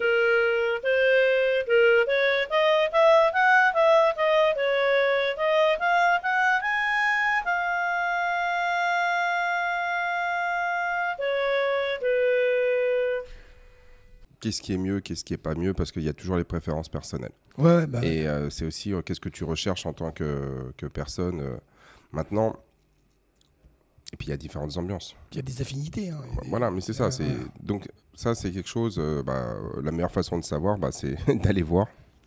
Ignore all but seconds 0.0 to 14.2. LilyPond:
\new Staff \with { instrumentName = "clarinet" } { \time 4/4 \tempo 4 = 145 ais'2 c''2 | ais'4 cis''4 dis''4 e''4 | fis''4 e''4 dis''4 cis''4~ | cis''4 dis''4 f''4 fis''4 |
gis''2 f''2~ | f''1~ | f''2. cis''4~ | cis''4 b'2. | }